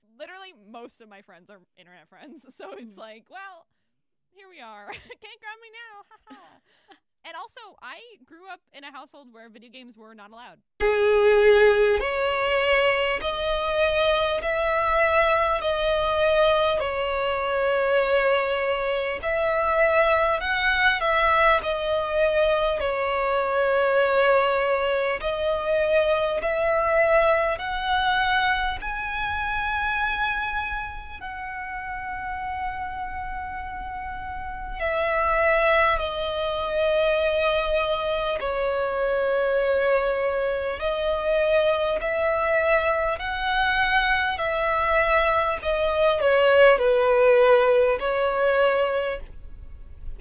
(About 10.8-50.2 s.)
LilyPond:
\new Staff \with { instrumentName = "violin" } { \time 4/4 \tempo 4 = 50 gis'4 cis''4 dis''4 e''4 | dis''4 cis''2 e''4 | fis''8 e''8 dis''4 cis''2 | dis''4 e''4 fis''4 gis''4~ |
gis''4 fis''2. | e''4 dis''2 cis''4~ | cis''4 dis''4 e''4 fis''4 | e''4 dis''8 cis''8 b'4 cis''4 | }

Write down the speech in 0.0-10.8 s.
literally most of my friends are internet friends. So it's Mhm. like, well, here we are. Can't ground me now. And also, I grew up in a household where video games were not allowed.